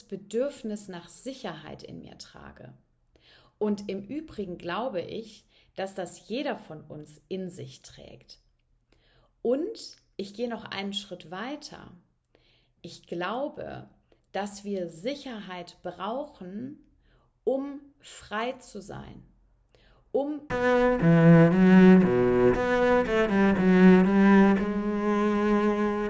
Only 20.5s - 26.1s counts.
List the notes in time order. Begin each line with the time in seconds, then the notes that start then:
20.50 B3
21.01 E3
21.51 F#3
22.03 B2
22.54 B3
23.06 A3
23.29 G3
23.58 F#3
24.05 G3
24.59 G#3